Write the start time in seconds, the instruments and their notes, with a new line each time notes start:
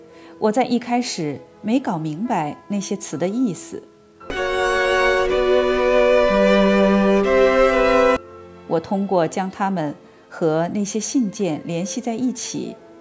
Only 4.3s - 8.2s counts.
4.30 cello A#3, viola F#4, violin C#5 F#5
5.29 cello B3, violin B4 D5
6.27 cello G3, viola G4
7.24 cello C4, violin C5 E5
7.72 violin B4